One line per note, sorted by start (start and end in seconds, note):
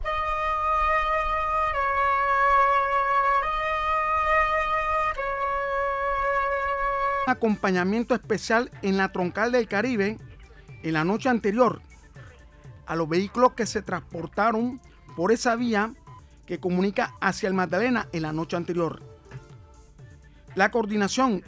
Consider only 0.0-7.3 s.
0.04 1.73 D#5
1.73 3.42 C#5
3.42 5.13 D#5
5.16 7.27 C#5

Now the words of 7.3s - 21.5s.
acompañamiento especial en la troncal del Caribe en la noche anterior a los vehículos que se transportaron por esa vía que comunica hacia el Magdalena en la noche anterior. La coordinación